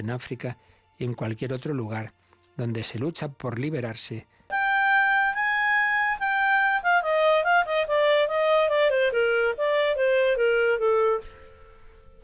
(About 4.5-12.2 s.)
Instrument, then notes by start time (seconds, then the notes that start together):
clarinet
4.50 G5
5.34 G#5
6.19 G5
6.82 F5
7.02 D#5
7.44 F5
7.65 D#5
7.87 D5
8.27 D#5
8.69 D5
8.90 C5
9.12 A#4
9.57 D5
9.96 C5
10.36 A#4
10.78 A4